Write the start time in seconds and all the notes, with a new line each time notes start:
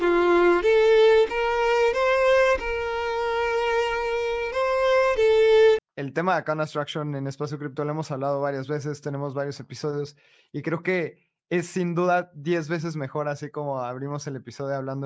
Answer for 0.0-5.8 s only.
0.00 F4
0.62 A4
1.29 A#4
1.93 C5
2.59 A#4
4.52 C5
5.16 A4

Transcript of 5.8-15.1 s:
El tema de Account Abstraction en Espacio Cripto lo hemos hablado varias veces, tenemos varios episodios y creo que es sin duda 10 veces mejor, así como abrimos el episodio hablando